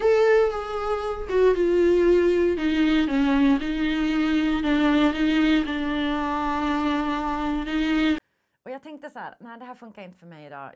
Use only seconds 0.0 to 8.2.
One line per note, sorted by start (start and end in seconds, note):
0.00 0.51 A4
0.51 1.28 G#4
1.29 1.54 F#4
1.54 2.57 F4
2.57 3.07 D#4
3.07 3.59 C#4
3.60 4.63 D#4
4.63 5.13 D4
5.13 5.64 D#4
5.65 7.66 D4
7.66 8.17 D#4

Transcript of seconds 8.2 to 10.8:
Och jag tänkte så här, nej det här funkar inte för mig idag.